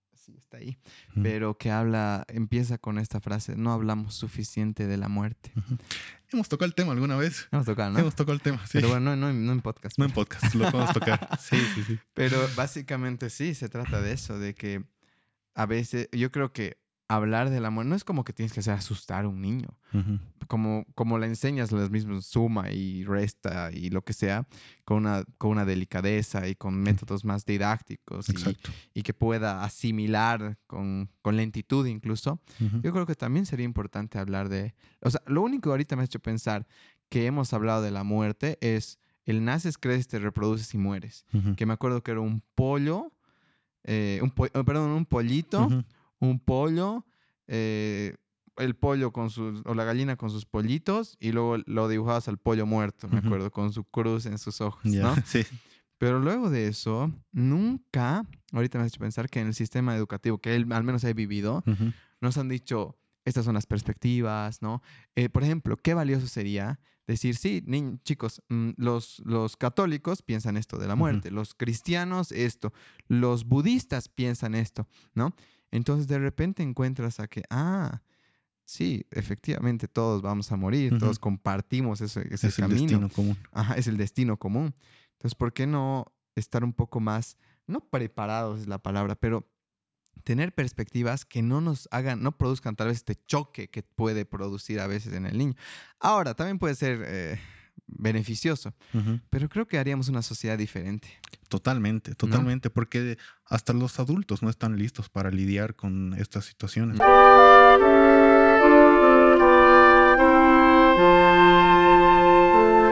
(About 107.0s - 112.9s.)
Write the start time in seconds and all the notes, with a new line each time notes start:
107.00 B3 G4 D5 G5
107.37 F5
107.79 C#4 A4 E5
108.59 D4 F4 D5
108.99 C4
109.38 B3 D5 G5
110.16 C4 E4 C5
110.95 F3 F4 A5
112.51 A3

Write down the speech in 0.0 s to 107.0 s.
sí está ahí, pero que habla, empieza con esta frase, no hablamos suficiente de la muerte. Hemos tocado el tema alguna vez. Hemos tocado, ¿no? Hemos tocado el tema, sí. Pero bueno, no, no, en podcast. No en podcast, lo podemos tocar. sí, sí, sí. Pero básicamente sí, se trata de eso, de que a veces, yo creo que hablar del amor no es como que tienes que hacer asustar a un niño. como, como le enseñas las mismas suma y resta y lo que sea, con una, con una delicadeza y con métodos más didácticos y, que pueda asimilar con, lentitud incluso. Yo creo que también sería importante hablar de... O sea, lo único que ahorita me ha hecho pensar que hemos hablado de la muerte es el naces, creces, te reproduces y mueres. Que me acuerdo que era un pollo, eh, un perdón, un pollito un pollo, eh, el pollo con sus, o la gallina con sus pollitos, y luego lo dibujabas al pollo muerto, me acuerdo, con su cruz en sus ojos, ¿no? Sí. Pero luego de eso, nunca, ahorita me has hecho pensar que en el sistema educativo que él, al menos he vivido, nos han dicho, estas son las perspectivas, ¿no? Eh, por ejemplo, qué valioso sería decir, sí, chicos, mm, los, los católicos piensan esto de la muerte, los cristianos esto, los budistas piensan esto, ¿no? Entonces de repente encuentras a que, ah, sí, efectivamente todos vamos a morir, todos compartimos ese, ese es el destino común. Ajá, es el destino común. Entonces, ¿por qué no estar un poco más, no preparados es la palabra, pero tener perspectivas que no nos hagan, no produzcan tal vez este choque que puede producir a veces en el niño. Ahora, también puede ser eh, beneficioso, pero creo que haríamos una sociedad diferente. Totalmente, totalmente, porque hasta los adultos no están listos para lidiar con estas situaciones.